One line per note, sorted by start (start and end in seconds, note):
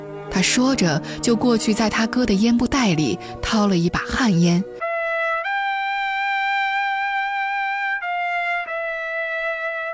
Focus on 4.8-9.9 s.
4.80 5.44 E5
5.44 8.01 G5
8.01 8.66 F5
8.67 9.93 E5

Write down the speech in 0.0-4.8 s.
他说着，就过去，在他哥的烟不袋里掏了一把旱烟，